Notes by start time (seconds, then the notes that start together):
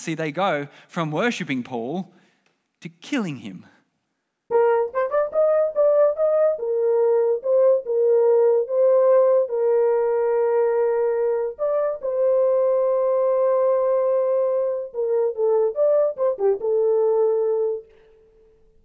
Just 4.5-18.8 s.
4.50 A#4
4.93 C5
5.10 D5
5.32 D#5
5.75 D5
6.16 D#5
6.58 A#4
7.42 C5
7.85 A#4
8.67 C5
9.48 A#4
11.58 D5
12.01 C5
14.93 A#4
15.35 A4
15.74 D5
16.16 C5
16.38 G4
16.60 A4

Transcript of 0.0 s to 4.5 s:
See, they go from worshipping Paul to killing him.